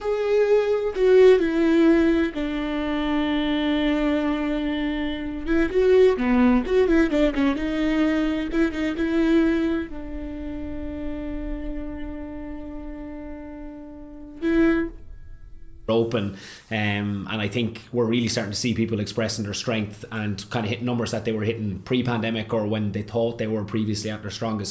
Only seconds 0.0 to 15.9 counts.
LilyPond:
\new Staff \with { instrumentName = "viola" } { \time 4/4 \tempo 4 = 129 gis'2 fis'4 e'4~ | e'4 d'2.~ | d'2.~ d'8. e'16~ | e'16 fis'4 b4 fis'8 e'8 d'8 cis'16~ |
cis'16 dis'2 e'8 dis'8 e'8.~ | e'4~ e'16 d'2~ d'8.~ | d'1~ | d'2. e'4 | }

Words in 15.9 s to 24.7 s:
open, um, and I think we're really starting to see people expressing their strength and kind of hitting numbers that they were hitting pre-pandemic or when they thought they were previously at their strongest.